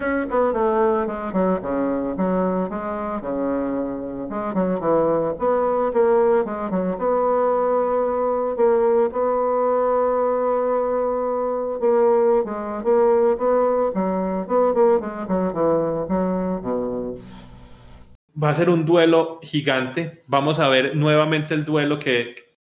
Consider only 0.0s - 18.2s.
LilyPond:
\new Staff \with { instrumentName = "bassoon" } { \time 4/4 \tempo 4 = 112 cis'8 b8 a4 gis8 fis8 cis4 | fis4 gis4 cis2 | gis8 fis8 e4 b4 ais4 | gis8 fis8 b2. |
ais4 b2.~ | b2 ais4~ ais16 gis8. | ais4 b4 fis4 b8 ais8 | gis8 fis8 e4 fis4 b,4 | }